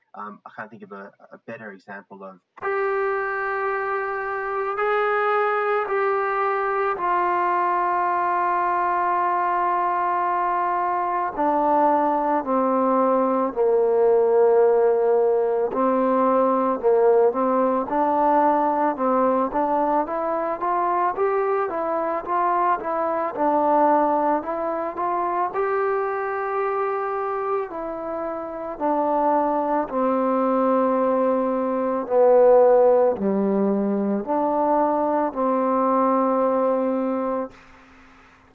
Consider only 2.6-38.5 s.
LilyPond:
\new Staff \with { instrumentName = "trombone" } { \time 4/4 \tempo 4 = 55 g'2 gis'4 g'4 | f'1 | d'4 c'4 ais2 | c'4 ais8 c'8 d'4 c'8 d'8 |
e'8 f'8 g'8 e'8 f'8 e'8 d'4 | e'8 f'8 g'2 e'4 | d'4 c'2 b4 | g4 d'4 c'2 | }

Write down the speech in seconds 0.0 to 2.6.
um, I can't think of a, a better example of